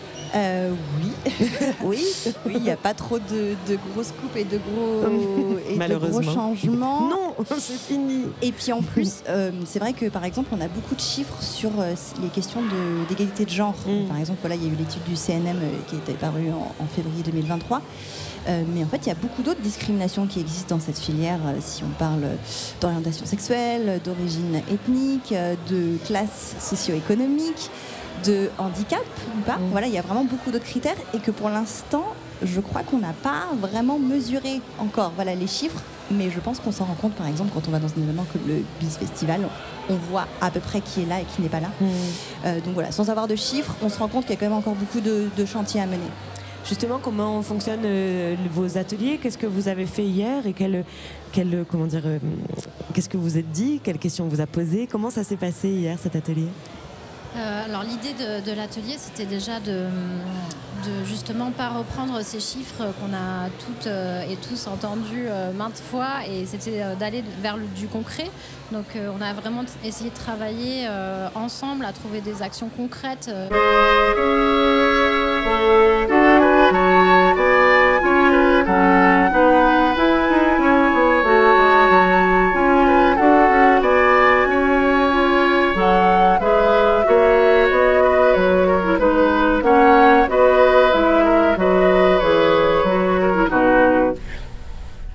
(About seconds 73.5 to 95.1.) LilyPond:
<<
  \new Staff \with { instrumentName = "flute" } { \time 4/4 \tempo 4 = 93 dis''4 e''2. | fis''8 gis''8 a''4 gis''2 | fis''2 gis''2 | a''2 gis''4 fis''4 |
gis''2. fis''4 | e''2 dis''4 cis''4 | b'4 fis''4 dis''4 e''4 | dis''4 cis''2 b'4 | }
  \new Staff \with { instrumentName = "oboe" } { \time 4/4 c''4 cis''2. | a'8 b'8 cis''4 d''4 cis''8 b'8 | a'4 b'2 cis''4~ | cis''2~ cis''8 b'8 a'4 |
d''4 cis''2. | b'4 cis''4. b'4 ais'8 | b'4 cis''4 b'4. ais'8 | b'2~ b'8 ais'8 fis'4 | }
  \new Staff \with { instrumentName = "clarinet" } { \time 4/4 gis'2. a'4 | fis'2. f'4 | cis'4 dis'4 e'2 | fis'2 f'4 fis'4~ |
fis'2 f'4 a'4 | gis'4 fis'2~ fis'8. e'16 | dis'4 cis'4 fis'4 e'4 | fis'4 gis'4 fis'8. e'16 dis'4 | }
  \new Staff \with { instrumentName = "bassoon" } { \time 4/4 gis4 cis'2 a4 | d'4 fis4 b4 cis'4 | fis4 b4 e'8 dis'8 cis'8 b8 | a8 gis8 fis4 cis'4 d'8 cis'8 |
b4 cis'2 fis4 | gis4 ais4 b4 fis4 | gis4 ais4 b4 gis4 | fis4 e4 fis4 b,4 | }
>>